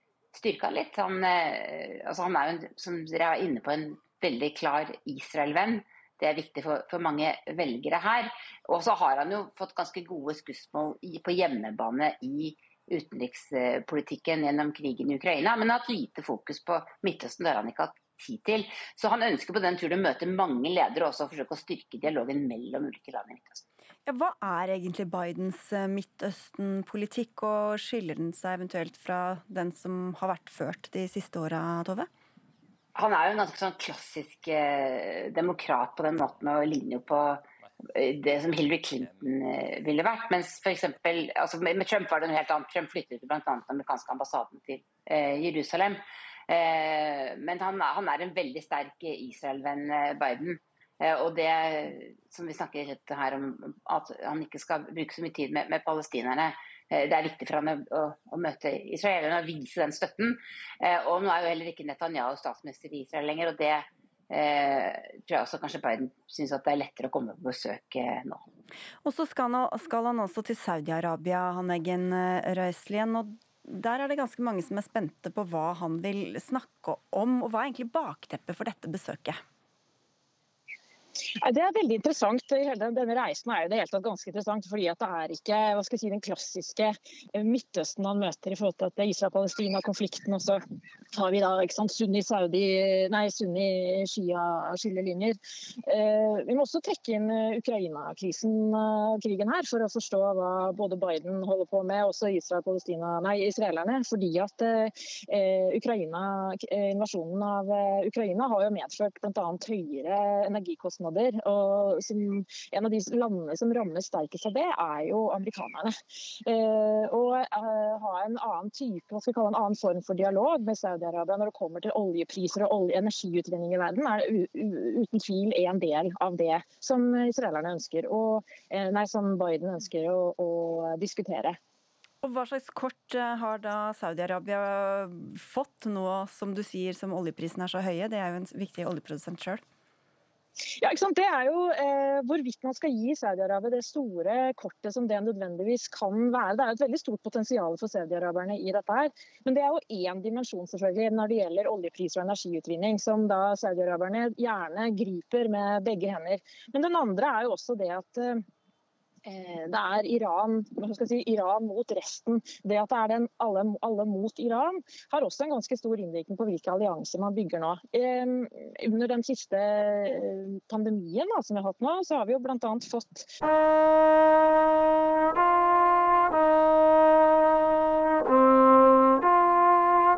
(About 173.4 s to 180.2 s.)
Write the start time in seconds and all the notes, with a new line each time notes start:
173.42 D#4
175.35 F4
176.31 D#4
178.27 C4
179.21 F4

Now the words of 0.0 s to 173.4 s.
styrke han litt. Han, eh, altså han er jo, en, som dere er inne på, en veldig klar Israel-venn. Det er viktig for, for mange velgere her. Og så har han jo fått ganske gode skussmål i, på hjemmebane i utenrikspolitikken gjennom krigen i Ukraina, men har hatt lite fokus på Midtøsten. Det har han ikke hatt tid til. Så han ønsker på den turen å møte mange ledere og forsøke å styrke dialogen mellom ulike land i Midtøsten. Ja, hva er egentlig Bidens eh, Midtøsten-politikk, og skiller den seg eventuelt fra den som har vært ført de siste åra, Tove? Han er jo en ganske sånn klassisk eh, demokrat på den måten og ligner jo på eh, det som Hillary Clinton eh, ville vært. Mens for eksempel, altså med, Trump var det noe helt annet. Trump flyttet bl.a. den amerikanske ambassaden til Jerusalem. Men han, han, er en veldig sterk Israel-venn, Biden. og det som vi snakker her om, at han ikke skal bruke så mye tid med, med palestinerne. Eh, det er viktig for ham å, å møte israelerne og vise den støtten. Eh, og nå er jo heller ikke Netanyahu statsminister i Israel lenger. og det eh, tror jeg også kanskje Biden syns det er lettere å komme på besøk eh, nå. Og så skal, skal, han også til Saudi-Arabia, han Eggen Røiselien. og der er det ganske mange som er spente på hva han vil snakke om. og Hva er egentlig bakteppet for dette besøket? Det er veldig interessant. Denne reisen er jo det hele tatt ganske interessant, fordi det er ikke hva skal jeg si, den klassiske Midtøsten man møter i forhold til at Israel-Palestina-konflikten. Og så har vi da sunni-shia-skillelinjer. Eh, vi må også trekke inn eh, krigen her, for å forstå hva både Biden holder på med, og også Israel-Palestina, nei, israelerne. Fordi at eh, Ukraina, invasjonen av Ukraina har jo medført bl.a. høyere energikostnader kostnader. og som, En av de landene som rammes sterkest av det, er jo amerikanerne. Eh, og eh, ha en annen type, hva skal vi kalle en annen form for dialog med Saudi-Arabia når det kommer til oljepriser og olje energiutvinning i verden, er uten tvil en del av det som israelerne ønsker, og, eh, nei, som Biden ønsker å, å diskutere. Og Hva slags kort eh, har da Saudi-Arabia fått nå som du sier som oljeprisene er så høye? Det er jo en viktig oljeprodusent sjøl. Ja, ikke sant? Det er jo eh, hvorvidt man skal gi Saudi-Arabia det store kortet som det nødvendigvis kan være. Det er et veldig stort potensial for saudi-araberne i dette. her. Men det er jo én dimensjon selvfølgelig når det gjelder oljepris og energiutvinning, som da saudi-araberne gjerne griper med begge hender. Men den andre er jo også det at Eh, det er Iran, si, Iran mot resten. Det at det er den alle, alle, mot Iran, har også en ganske stor innvirkning på hvilke allianser man bygger nå. Under den siste eh, pandemien da, som vi har hatt nå, så har vi jo bl.a. fått